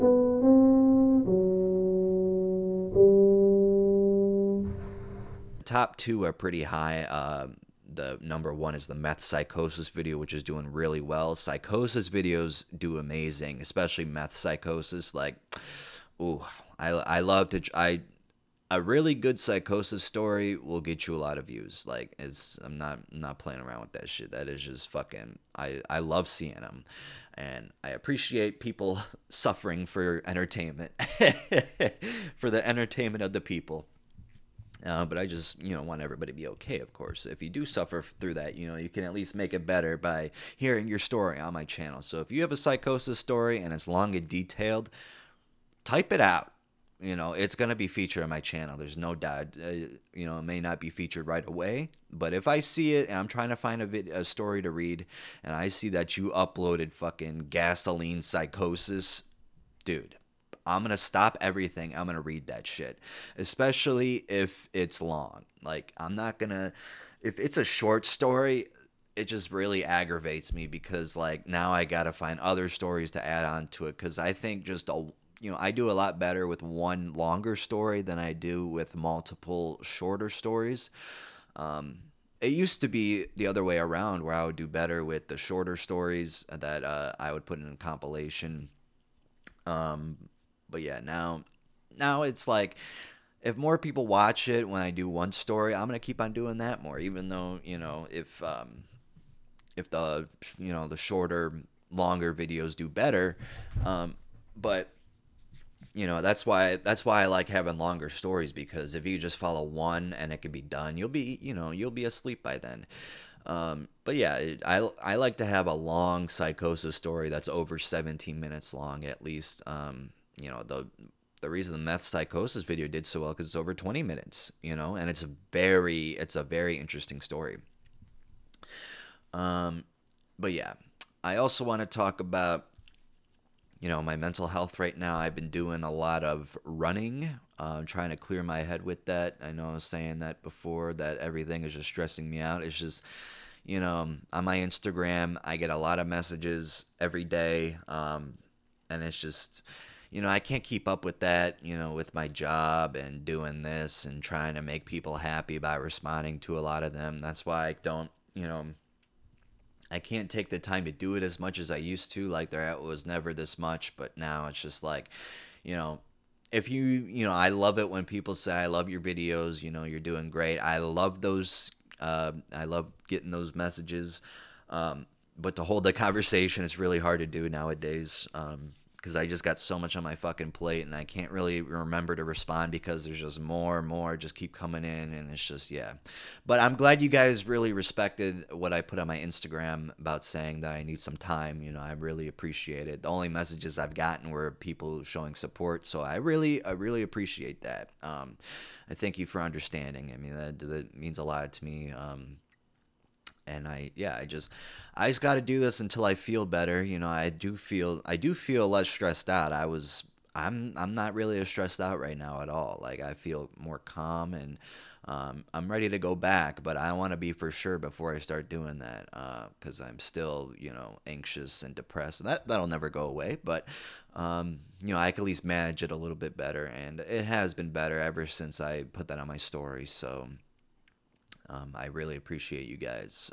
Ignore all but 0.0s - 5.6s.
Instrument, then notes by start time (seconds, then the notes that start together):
tuba
0.00 B3
0.41 C4
1.25 F#3
2.94 G3